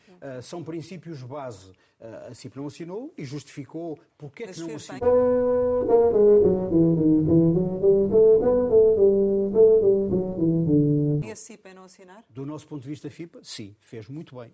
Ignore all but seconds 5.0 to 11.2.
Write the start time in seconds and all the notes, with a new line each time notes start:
5.01 B3
5.88 A#3
6.12 G#3
6.43 F#3
6.71 E3
6.96 D#3
7.27 E3
7.54 F#3
7.81 G3
8.11 A3
8.41 B3
8.69 A3
8.96 G3
9.54 A3
9.81 G3
10.11 F#3
10.37 E3
10.66 D3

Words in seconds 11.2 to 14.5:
bem a CIP em não assinar? Do nosso ponto de vista FIPA, sim, fez muito bem.